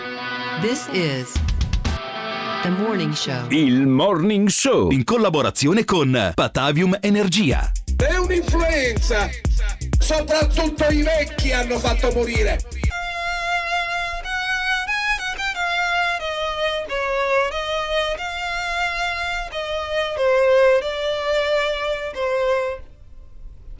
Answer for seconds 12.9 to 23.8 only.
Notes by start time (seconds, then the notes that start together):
12.90 F5
14.24 F#5
14.87 G#5
15.18 F#5
15.38 G5
15.54 F5
16.19 D#5
16.89 C#5
17.51 D#5
18.17 F5
19.52 D#5
20.17 C5
20.81 D5
22.14 C5